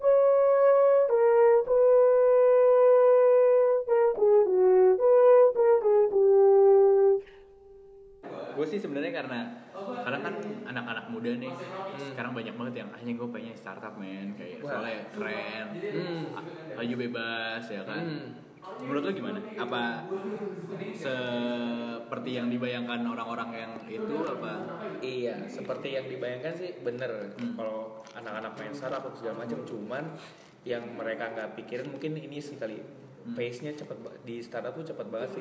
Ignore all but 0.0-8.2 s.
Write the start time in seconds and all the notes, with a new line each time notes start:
0.00 C#5
1.09 A#4
1.66 B4
3.87 A#4
4.17 G#4
4.45 F#4
4.98 B4
5.55 A#4
5.81 G#4
6.11 G4